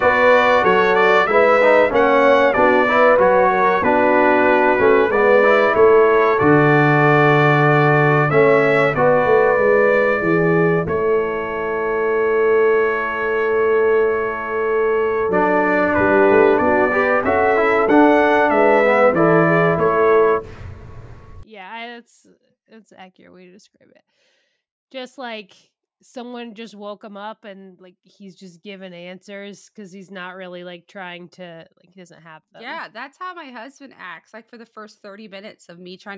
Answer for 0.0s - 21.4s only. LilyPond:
<<
  \new Staff \with { instrumentName = "trumpet" } { \time 4/4 \tempo 4 = 94 d''4 cis''8 d''8 e''4 fis''4 | d''4 cis''4 b'2 | d''4 cis''4 d''2~ | d''4 e''4 d''2~ |
d''4 cis''2.~ | cis''1 | d''4 b'4 d''4 e''4 | fis''4 e''4 d''4 cis''4 | }
  \new Staff \with { instrumentName = "horn" } { \time 4/4 b'4 a'4 b'4 cis''4 | fis'8 b'4 ais'8 fis'2 | b'4 a'2.~ | a'4 cis''4 b'2 |
gis'4 a'2.~ | a'1~ | a'4 g'4 fis'8 b'8 a'4~ | a'4 b'4 a'8 gis'8 a'4 | }
  \new Staff \with { instrumentName = "trombone" } { \time 4/4 fis'2 e'8 dis'8 cis'4 | d'8 e'8 fis'4 d'4. cis'8 | b8 e'4. fis'2~ | fis'4 cis'4 fis'4 e'4~ |
e'1~ | e'1 | d'2~ d'8 g'8 fis'8 e'8 | d'4. b8 e'2 | }
  \new Staff \with { instrumentName = "tuba" } { \time 4/4 b4 fis4 gis4 ais4 | b4 fis4 b4. a8 | gis4 a4 d2~ | d4 a4 b8 a8 gis4 |
e4 a2.~ | a1 | fis4 g8 a8 b4 cis'4 | d'4 gis4 e4 a4 | }
>>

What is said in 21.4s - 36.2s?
Yeah, I- that's that's an accurate way to describe it. Just like someone just woke him up and like he's just giving answers because he's not really like trying to like he doesn't have them. Yeah, that's how my husband acts like for the first 30 minutes of me trying